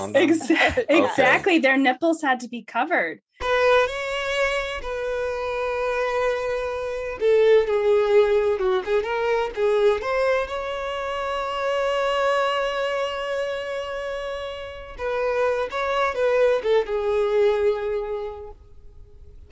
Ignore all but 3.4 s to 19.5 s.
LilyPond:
\new Staff \with { instrumentName = "violin" } { \time 4/4 \tempo 4 = 127 b'4 cis''2 b'4~ | b'1 | a'4 gis'2 fis'8 gis'8 | ais'4 gis'4 c''4 cis''4~ |
cis''1~ | cis''1~ | cis''8 b'4. cis''4 b'4 | a'8 gis'2.~ gis'8 | }